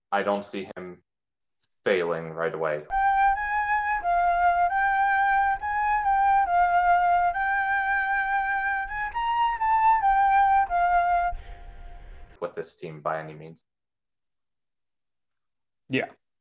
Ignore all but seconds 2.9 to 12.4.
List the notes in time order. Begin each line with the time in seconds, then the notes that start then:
2.90 G5
3.34 G#5
4.02 F5
4.68 G5
5.60 G#5
6.04 G5
6.46 F5
7.33 G5
8.88 G#5
9.13 A#5
9.59 A5
10.01 G5
10.68 F5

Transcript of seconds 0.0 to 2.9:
I don't see him failing right away